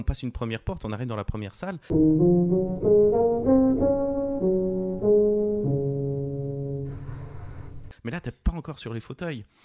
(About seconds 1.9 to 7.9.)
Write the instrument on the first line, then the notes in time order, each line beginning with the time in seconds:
tuba
1.90 D#3
2.18 F3
2.50 F#3
2.83 G#3
3.12 A#3
3.45 C4
3.79 C#4
4.40 F#3
5.02 G#3
5.64 C#3